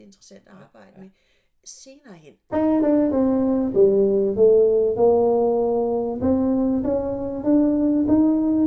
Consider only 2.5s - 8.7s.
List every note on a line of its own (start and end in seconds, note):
2.51 2.82 D#4
2.82 3.11 D4
3.11 3.73 C4
3.74 4.36 G3
4.36 4.96 A3
4.96 6.20 A#3
6.21 6.83 C4
6.84 7.44 C#4
7.44 8.06 D4
8.08 8.67 D#4